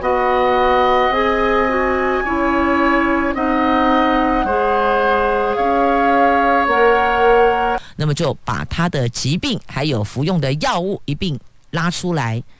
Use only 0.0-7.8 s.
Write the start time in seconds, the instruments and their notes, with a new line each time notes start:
0.00 bassoon B3, clarinet F#4, oboe D#5, flute F#5
1.09 bassoon C4, clarinet G#4, flute G#5
1.68 clarinet F#4
2.24 bassoon C#4, clarinet E4, oboe C#5
3.34 bassoon C4, clarinet D#4, oboe D#5, flute F#5
4.44 bassoon G#3, clarinet G#4, oboe C5
5.54 bassoon C#4, oboe C#5, flute F5
6.67 bassoon A#3, clarinet A#4, flute F#5